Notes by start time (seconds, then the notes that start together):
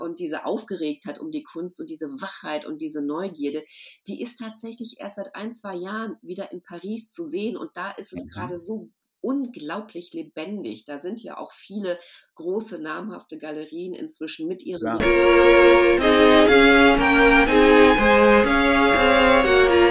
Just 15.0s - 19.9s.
15.00 A#3 F4 A#4 C#5
15.97 C4 D#4 G#4 D#5
16.47 C#4 F5
16.97 A#3 A#4 G5
17.46 C4 D#4 G#4 G#5
17.97 G#3 G#4 C5
18.43 C#4 C#5 F5
18.95 C4
19.44 A#3 F#4 F#5
19.69 F4 A#5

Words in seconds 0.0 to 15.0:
und diese Aufgeregtheit um die Kunst und diese Wachheit und diese Neugierde, die ist tatsächlich erst seit ein, zwei Jahren wieder in Paris zu sehen und da ist es mhm. gerade so unglaublich lebendig. Da sind ja auch viele große namhafte Galerien inzwischen mit ihren ja.